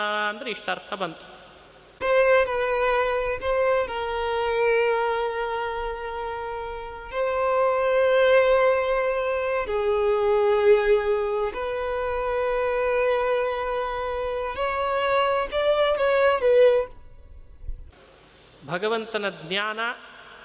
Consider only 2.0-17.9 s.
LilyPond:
\new Staff \with { instrumentName = "violin" } { \time 4/4 \tempo 4 = 129 c''4 b'2 c''4 | ais'1~ | ais'2. c''4~ | c''1~ |
c''8 gis'2.~ gis'8~ | gis'8 b'2.~ b'8~ | b'2. cis''4~ | cis''4 d''4 cis''4 b'4 | }